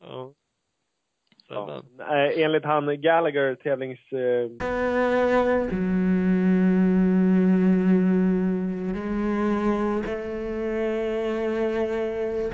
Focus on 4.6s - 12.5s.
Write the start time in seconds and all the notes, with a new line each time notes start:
4.60 B3
5.71 F#3
8.93 G#3
10.05 A3